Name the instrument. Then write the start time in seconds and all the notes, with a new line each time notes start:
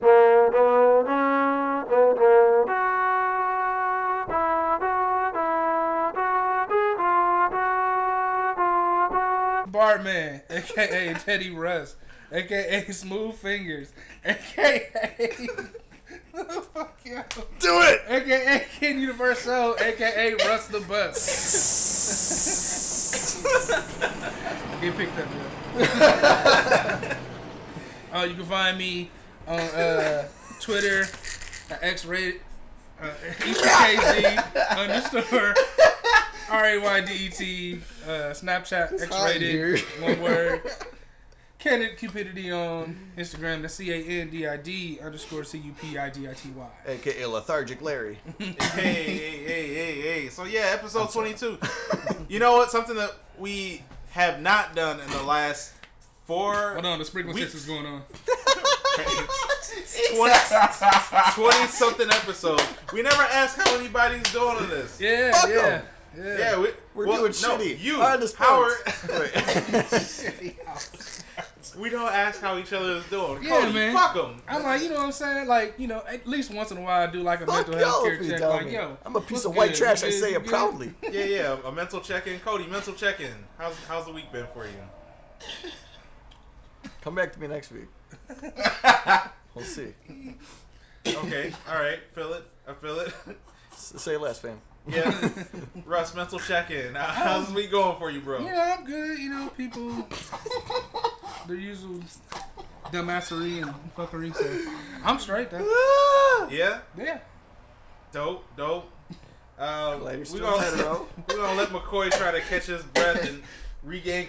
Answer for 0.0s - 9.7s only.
trombone
0.01 A#3
0.52 B3
1.05 C#4
1.89 B3
2.16 A#3
2.67 F#4
4.30 E4
4.80 F#4
5.34 E4
6.15 F#4
6.70 G#4
6.97 F4
7.51 F#4
8.56 F4
9.12 F#4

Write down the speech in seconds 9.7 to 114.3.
barman, aka Teddy Russ, aka Smooth Fingers, aka Fuck yeah. Do it. AKA Ken Universo, AKA Russ the Bus. Get picked up, yo. uh, you can find me on uh, Twitter at X-rated uh, KZ underscore R A Y D E T uh, Snapchat. X-rated one word. Candid Cupidity on Instagram. That's C A N D I D underscore C U P I D I T Y. AKA lethargic Larry. hey, hey, hey, hey, hey. So yeah, episode twenty-two. you know what? Something that we have not done in the last four Hold on, the sprinkler Weeks. system's going on. 20, 20 something episodes. We never ask how anybody's doing on this. Yeah, Fuck yeah, 'em. yeah. Yeah, we, We're well, doing no, shitty. You, On the Howard. we don't ask how each other is doing. Yeah, Cody, man. fuck them. I'm like, you know what I'm saying? Like, you know, at least once in a while I do like a Fuck mental health care check. Like, me. yo, I'm a piece of white good? trash. You I say it good? proudly. Yeah, yeah. A mental check-in. Cody, mental check-in. How's how's the week been for you? Come back to me next week. We'll see. Okay, all right. Feel it. I feel it. S- Say less, fam. Yeah. Russ, mental check-in. How- How's the week going for you, bro? Yeah, I'm good. You know, people, the usual dumbassery and fuckery. So I'm straight though. Yeah. Yeah. Dope. Dope. Um, Glad you're we're still gonna hetero. we're gonna let McCoy try to catch his breath and regain